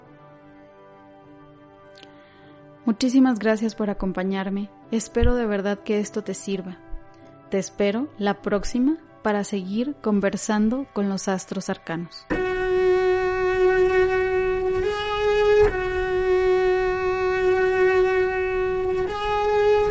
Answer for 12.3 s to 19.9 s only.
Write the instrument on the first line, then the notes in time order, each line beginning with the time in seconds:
cello
12.33 F#4
14.83 G#4
15.68 F#4
19.07 G#4